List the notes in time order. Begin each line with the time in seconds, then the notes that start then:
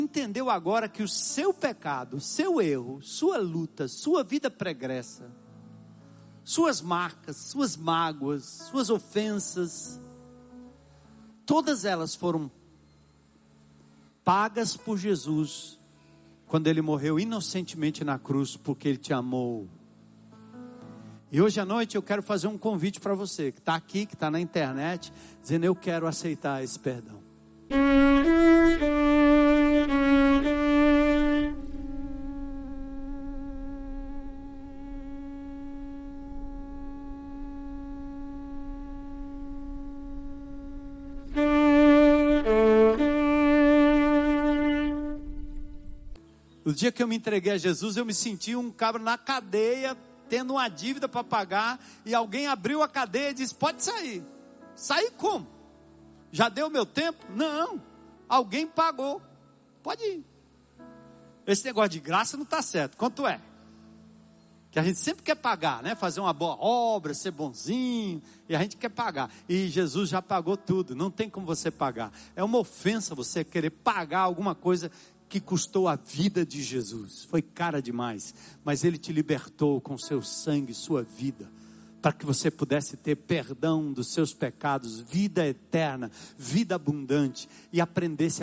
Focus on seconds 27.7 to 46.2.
27.70 C#4
28.24 E4
28.79 D4
29.88 C#4
30.43 D4
31.52 C#4
41.34 D4
42.44 A3
42.98 D4